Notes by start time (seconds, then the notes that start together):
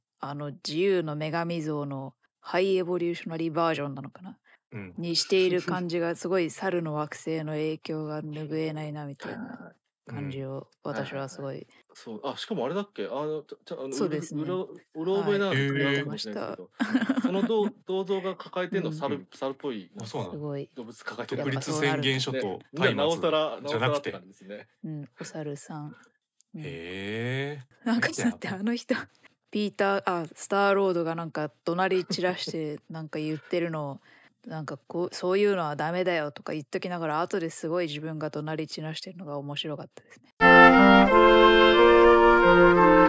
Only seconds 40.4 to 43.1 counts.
40.40 F3 C4 A4 F5
40.71 G3 A#4
41.06 A3 F4 C5
41.72 A#3 D5
42.10 A#4
42.41 F3 C5
42.75 D#4 A4